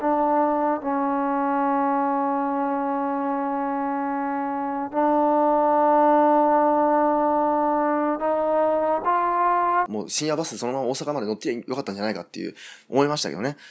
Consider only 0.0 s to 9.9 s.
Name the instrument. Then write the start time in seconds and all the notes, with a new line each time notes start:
trombone
0.00 D4
0.81 C#4
4.91 D4
8.19 D#4
9.04 F4